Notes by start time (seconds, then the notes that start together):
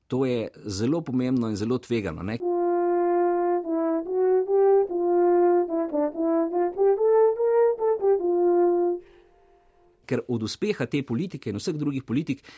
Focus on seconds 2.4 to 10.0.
2.40 F4
3.63 E4
4.05 F#4
4.46 G4
4.89 F4
5.68 E4
5.91 D4
6.14 E4
6.51 F4
6.76 G4
6.97 A4
7.36 A#4
7.78 A4
8.00 G4
8.19 F4